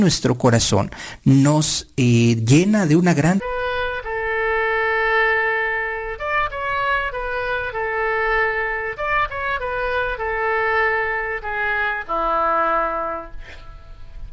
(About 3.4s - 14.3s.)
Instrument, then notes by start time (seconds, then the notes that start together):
oboe
3.40 B4
4.04 A4
6.18 D5
6.50 C#5
7.12 B4
7.72 A4
8.97 D5
9.30 C#5
9.59 B4
10.18 A4
11.42 G#4
12.07 E4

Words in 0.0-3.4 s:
nuestro corazón nos eh, llena de una gran